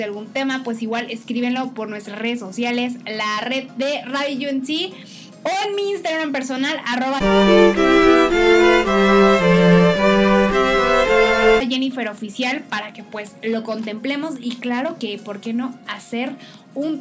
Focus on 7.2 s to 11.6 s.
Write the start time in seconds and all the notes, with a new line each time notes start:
7.20 G3 G4 A#4 D5
7.46 F4 A4
7.75 C4 E4 G4 E5
8.03 B3
8.28 A3 F4 A4 F5
8.59 B4
8.83 G3 G4 C5 E5
9.39 F3 A4 D5
9.94 G3 G4 B4
10.51 C4 C5 E5
10.77 B3
11.05 A3 A4 F5